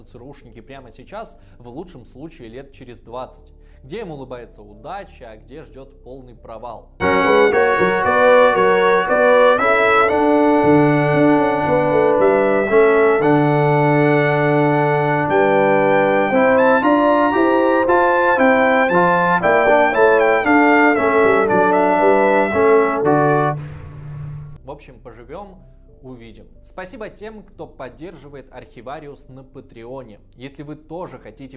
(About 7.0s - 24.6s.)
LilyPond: <<
  \new Staff \with { instrumentName = "trumpet" } { \time 4/4 \tempo 4 = 116 fis''4 cis''4 d''4 cis''4 | d''4 e''4 fis''2~ | fis''2 e''2 | fis''1 |
g''2~ g''8 a''8 ais''4~ | ais''4 a''4 g''4 a''4 | g''4 a''8 g''8 f''4 e''4 | d''8 e''2~ e''8 d''4 | }
  \new Staff \with { instrumentName = "horn" } { \time 4/4 ais'8 b'8 cis''8 ais'8 b'4 ais'4 | b'4 a'2.~ | a'4 b'2 a'4~ | a'1 |
b'2 c''4 d''4 | c''1 | d''4 cis''4 a'2~ | a'4 b'4 a'2 | }
  \new Staff \with { instrumentName = "trombone" } { \time 4/4 cis'4 fis'2.~ | fis'4 e'4 d'2~ | d'2. cis'4 | d'1~ |
d'2 e'4 f'4 | g'4 f'4 e'4 f'4 | e'8 d'8 e'4 d'4 cis'4 | d'2 cis'4 fis'4 | }
  \new Staff \with { instrumentName = "tuba" } { \time 4/4 fis8 gis8 ais8 fis8 b4 fis4 | b4 cis'4 d'4 d4 | d'8 cis'8 b8 a8 g4 a4 | d1 |
g2 c'4 d'4 | e'4 f'4 c'4 f4 | ais4 a4 d'4 a8 g8 | fis4 g4 a4 d4 | }
>>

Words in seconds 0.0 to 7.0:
ЦРУшники прямо сейчас, в лучшем случае лет через 20. Где им улыбается удача, а где ждет полный провал.